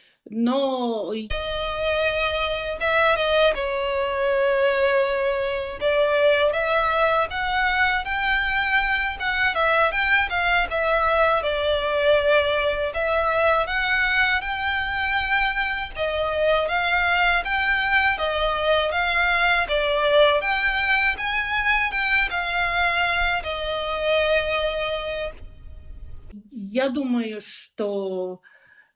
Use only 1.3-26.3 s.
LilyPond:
\new Staff \with { instrumentName = "violin" } { \time 4/4 \tempo 4 = 80 dis''2 e''8 dis''8 cis''4~ | cis''2 d''4 e''4 | fis''4 g''4. fis''8 e''8 g''8 | f''8 e''4 d''2 e''8~ |
e''8 fis''4 g''2 dis''8~ | dis''8 f''4 g''4 dis''4 f''8~ | f''8 d''4 g''4 gis''4 g''8 | f''4. dis''2~ dis''8 | }